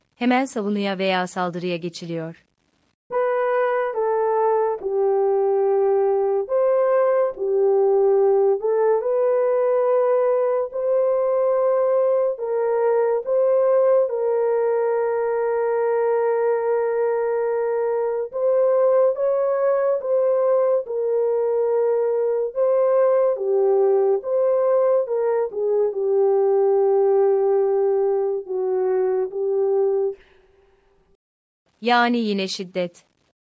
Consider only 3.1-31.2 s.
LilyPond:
\new Staff \with { instrumentName = "horn" } { \time 4/4 \tempo 4 = 71 b'4 a'4 g'2 | c''4 g'4. a'8 b'4~ | b'4 c''2 ais'4 | c''4 ais'2.~ |
ais'2 c''4 cis''4 | c''4 ais'2 c''4 | g'4 c''4 ais'8 gis'8 g'4~ | g'2 fis'4 g'4 | }